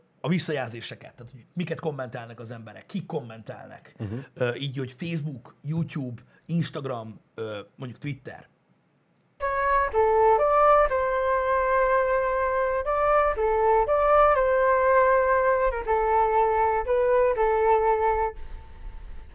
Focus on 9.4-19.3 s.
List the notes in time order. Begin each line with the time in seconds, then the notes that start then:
9.40 C#5
9.93 A4
10.38 D5
10.89 C5
12.84 D5
13.37 A4
13.86 D5
14.35 C5
15.71 A#4
15.86 A4
16.85 B4
17.36 A4